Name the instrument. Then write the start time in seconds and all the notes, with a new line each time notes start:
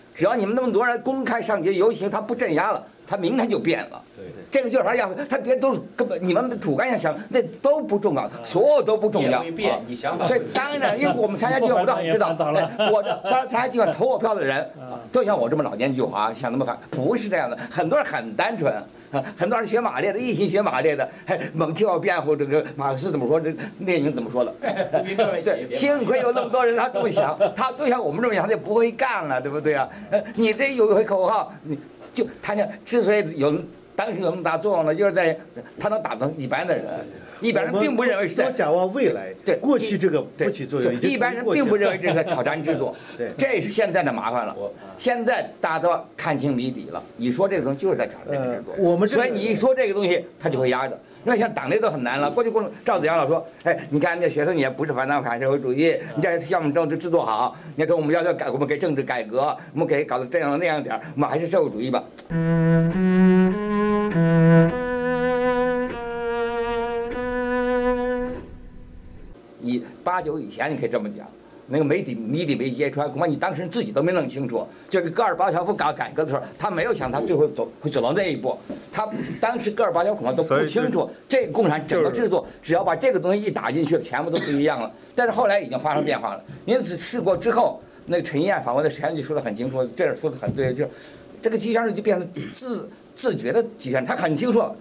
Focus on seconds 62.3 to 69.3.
cello
62.30 E3
62.93 F#3
63.51 G#3
64.13 E3
64.69 B3
65.91 A#3
67.13 B3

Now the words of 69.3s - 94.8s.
你八九以前你可以这么讲。那个谜底谜底没揭穿，恐怕你当事人自己都没弄清楚。就是戈尔巴乔夫搞改革的时候，他没有想他最后走会走到那一步。他当时戈尔巴乔夫恐怕都不清楚，这个共产整个制度，只要把这个东西一打进去，全部都不一样了。但是后来已经发生变化了。因此试过之后，那个陈燕访问的时间就说得很清楚，这儿说得很对，就是这个集权制就变成自自觉的集权，他很清楚